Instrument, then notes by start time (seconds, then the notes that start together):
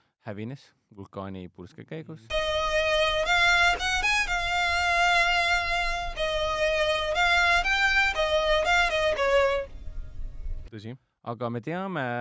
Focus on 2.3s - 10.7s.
violin
2.30 D#5
3.25 F5
3.79 F#5
4.02 G#5
4.26 F5
6.16 D#5
7.14 F5
7.64 G5
8.15 D#5
8.65 F5
8.89 D#5
9.16 C#5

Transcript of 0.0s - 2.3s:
hävines vulkaani purske käigus.